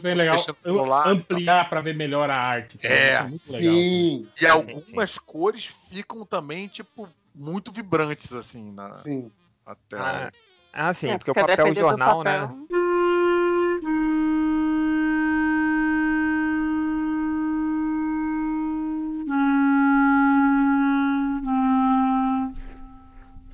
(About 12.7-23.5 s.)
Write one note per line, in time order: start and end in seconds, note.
12.70 13.79 F4
13.81 19.26 D#4
19.26 21.42 C#4
21.42 22.51 C4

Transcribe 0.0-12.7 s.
bem legal, celular. ampliar pra ver melhor a arte. É, legal. Sim, E algumas cores ficam também, tipo, muito vibrantes, assim, na, sim. na tela. Ah, sim, É, porque, o porque papel dependendo do jornal, papel- né?